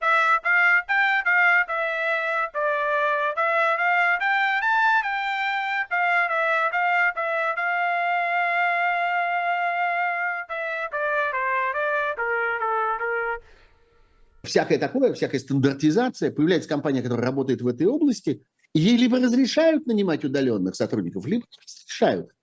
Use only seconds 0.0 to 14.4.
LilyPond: \new Staff \with { instrumentName = "trumpet" } { \time 4/4 \tempo 4 = 143 e''4 f''4 g''4 f''4 | e''2 d''2 | e''4 f''4 g''4 a''4 | g''2 f''4 e''4 |
f''4 e''4 f''2~ | f''1~ | f''4 e''4 d''4 c''4 | d''4 ais'4 a'4 ais'4 | }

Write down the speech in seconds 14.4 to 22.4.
всякое такое, всякая стандартизация. Появляется компания, которая работает в этой области, и ей либо разрешают нанимать удаленных сотрудников, либо не разрешают.